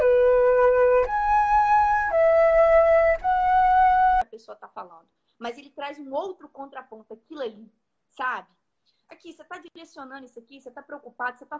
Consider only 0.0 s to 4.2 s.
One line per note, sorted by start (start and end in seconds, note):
0.00 1.05 B4
1.05 2.11 G#5
2.11 3.16 E5
3.21 4.22 F#5